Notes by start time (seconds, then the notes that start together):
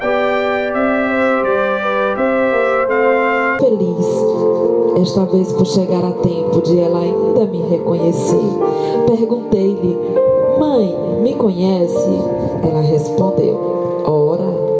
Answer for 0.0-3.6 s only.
0.00 B3 G4 D5 G5
0.73 C4 E5
1.08 C5
1.42 G3 D5
1.81 B4
2.16 C4 C5 E5
2.51 A#3
2.86 A3 C4 F5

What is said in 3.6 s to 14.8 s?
feliz, esta vez por chegar a tempo de ela ainda me reconhecer. Perguntei-lhe Mãe, me conhece? Ela respondeu: Ora,